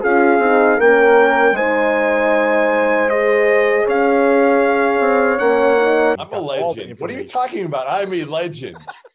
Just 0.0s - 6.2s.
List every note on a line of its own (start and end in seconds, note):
0.00 0.38 C#4
0.00 0.41 F4
0.00 0.77 G#4
0.00 0.80 F5
0.38 0.77 C4
0.38 0.79 D#4
0.77 1.52 A#3
0.77 1.56 C#4
0.77 1.54 A#4
0.77 1.56 G5
1.52 3.83 G#3
1.52 3.09 D#4
1.52 3.85 C5
1.52 3.09 G#5
3.09 5.38 G#4
3.09 3.86 D#5
3.85 4.99 C#4
3.85 6.15 C#5
3.85 5.38 F5
4.99 5.38 C4
5.38 6.15 A#3
5.38 5.76 C#4
5.38 6.15 F#5
5.77 6.15 D#4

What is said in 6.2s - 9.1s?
He's I'm a legend. What are you talking about? I'm a legend.